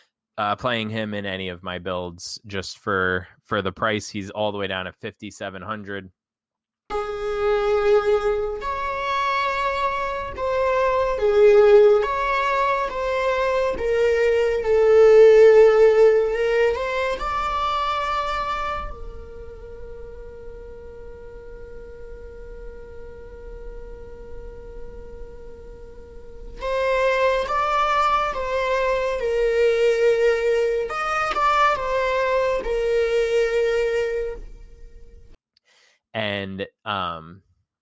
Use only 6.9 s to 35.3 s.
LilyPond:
\new Staff \with { instrumentName = "viola" } { \time 4/4 \tempo 4 = 70 gis'2 cis''2 | c''4 gis'4 cis''4 c''4 | ais'4 a'2 ais'8 c''8 | d''2 ais'2~ |
ais'1~ | ais'2. c''4 | d''4 c''4 ais'2 | dis''8 d''8 c''4 ais'2 | }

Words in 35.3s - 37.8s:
and um,